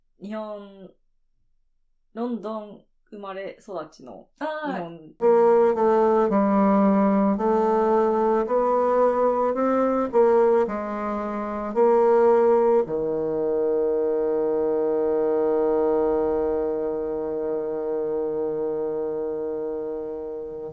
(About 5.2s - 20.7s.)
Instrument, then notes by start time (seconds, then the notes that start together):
bassoon
5.20 A#3
5.74 A3
6.29 G3
7.37 A3
8.46 B3
9.54 C4
10.12 A#3
10.67 G#3
11.74 A#3
12.86 D#3